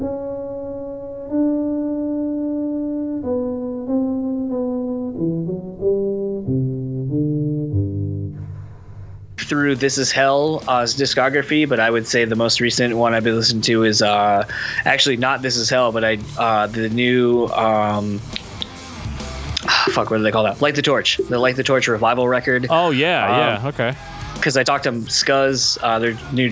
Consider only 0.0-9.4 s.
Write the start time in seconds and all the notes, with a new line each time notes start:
0.00 C#4
1.29 D4
3.23 B3
3.87 C4
4.49 B3
5.17 E3
5.46 F#3
5.80 G3
6.46 C3
7.09 D3
7.71 G2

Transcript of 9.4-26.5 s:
through This Is Hell, uh, discography, but I would say the most recent one I've been listening to is uh, actually not This Is Hell, but I uh, the new. Um, Fuck, what do they call that? Light the Torch. The Light the Torch revival record. Oh, yeah, Um, yeah, okay. because I talked to Scuzz, uh, their new